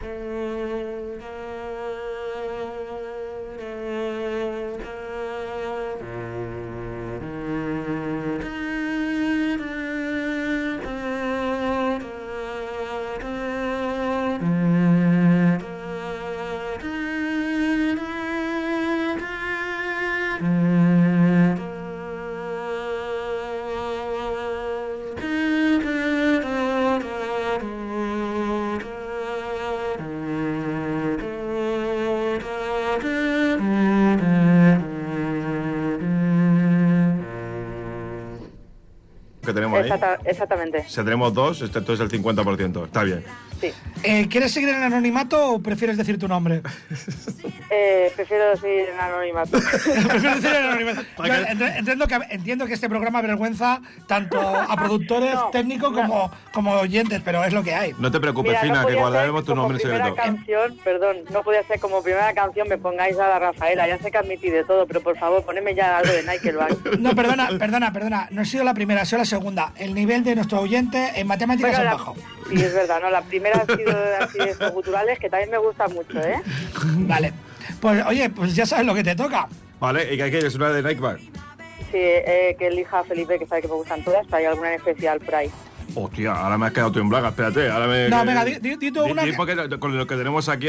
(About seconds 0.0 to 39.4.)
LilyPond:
\new Staff \with { instrumentName = "cello" } { \time 4/4 \tempo 4 = 50 a4 ais2 a4 | ais4 ais,4 dis4 dis'4 | d'4 c'4 ais4 c'4 | f4 ais4 dis'4 e'4 |
f'4 f4 ais2~ | ais4 dis'8 d'8 c'8 ais8 gis4 | ais4 dis4 a4 ais8 d'8 | g8 f8 dis4 f4 ais,4 | }